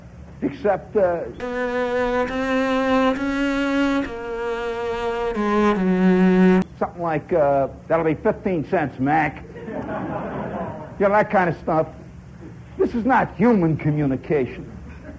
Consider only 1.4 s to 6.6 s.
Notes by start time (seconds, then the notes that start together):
1.40 B3
2.28 C4
3.16 C#4
4.05 A#3
5.35 G#3
5.76 F#3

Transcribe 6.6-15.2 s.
something like, uh, that'll be 15 cents, Mac. you know, that kind of stuff. This is not human communication.